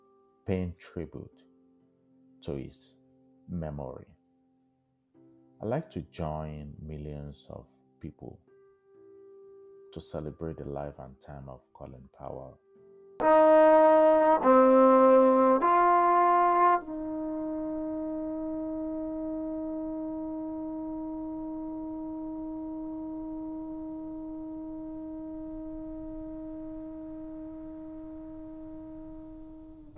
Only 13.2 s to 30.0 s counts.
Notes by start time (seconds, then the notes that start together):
13.20 D#4
14.42 C4
15.61 F4
16.80 D#4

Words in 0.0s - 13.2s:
paying tribute to his memory. I like to join millions of people to celebrate the life and time of Colin Powell,